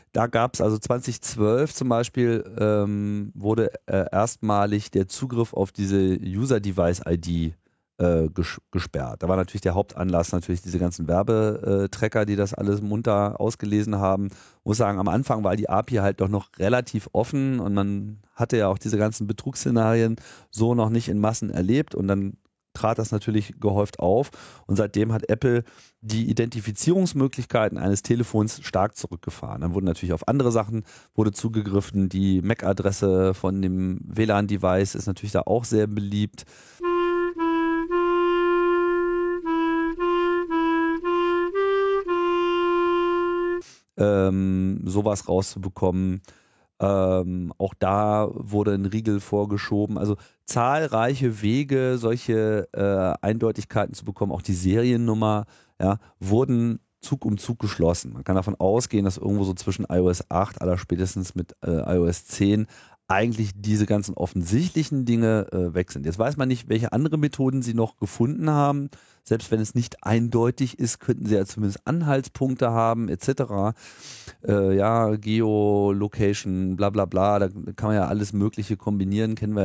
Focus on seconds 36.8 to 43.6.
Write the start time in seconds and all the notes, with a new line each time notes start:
36.80 F4
37.35 E4
37.87 F4
39.42 E4
39.96 F4
40.46 E4
41.01 F4
41.51 G4
42.05 F4